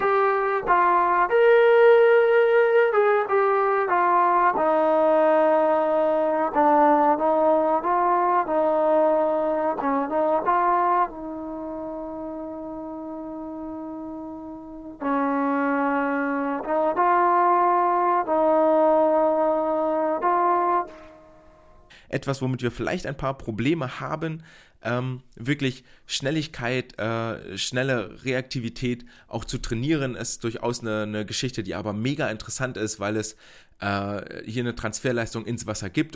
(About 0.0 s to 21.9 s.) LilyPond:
\new Staff \with { instrumentName = "trombone" } { \time 4/4 \tempo 4 = 92 g'4 f'4 ais'2~ | ais'8 gis'8 g'4 f'4 dis'4~ | dis'2 d'4 dis'4 | f'4 dis'2 cis'8 dis'8 |
f'4 dis'2.~ | dis'2. cis'4~ | cis'4. dis'8 f'2 | dis'2. f'4 | }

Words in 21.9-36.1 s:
Etwas, womit wir vielleicht ein paar Probleme haben. Ähm, wirklich Schnelligkeit, äh, schnelle Reaktivität auch zu trainieren, ist durchaus eine, eine Geschichte, die aber mega interessant ist, weil es äh, hier eine Transferleistung ins Wasser gibt.